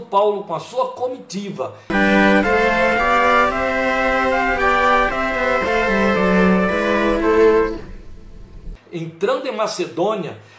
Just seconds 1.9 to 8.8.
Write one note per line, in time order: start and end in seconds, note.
1.90 2.43 G3
1.90 2.43 D4
1.90 2.43 B4
1.90 2.43 G5
2.43 2.97 A3
2.43 2.96 A4
2.43 2.97 C5
2.43 3.49 F5
2.96 3.48 B3
2.96 5.61 G4
2.96 3.51 D5
3.48 4.54 C4
3.48 4.57 C5
3.48 4.30 E5
4.31 4.57 F5
4.54 5.07 B3
4.54 5.08 D5
4.54 5.10 G5
5.08 5.34 C4
5.08 6.67 C5
5.08 5.64 E5
5.34 5.61 B3
5.63 5.88 A3
5.63 6.69 A4
5.63 5.89 F5
5.88 6.14 G3
5.88 6.15 E5
6.15 6.69 F#3
6.15 7.21 D5
6.67 7.20 G#3
6.67 7.76 E4
6.67 7.20 B4
7.20 7.73 A3
7.20 7.75 A4
7.20 7.74 C5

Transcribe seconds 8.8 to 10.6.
entrando em Macedônia,